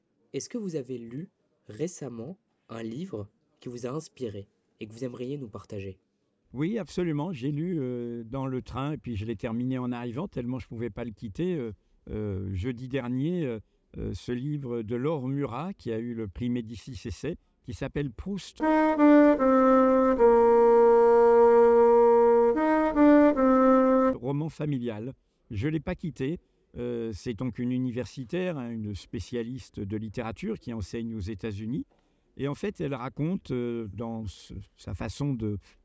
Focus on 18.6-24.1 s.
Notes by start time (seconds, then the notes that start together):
18.60 D#4
18.97 D4
19.38 C4
20.17 A#3
22.54 D#4
22.94 D4
23.34 C4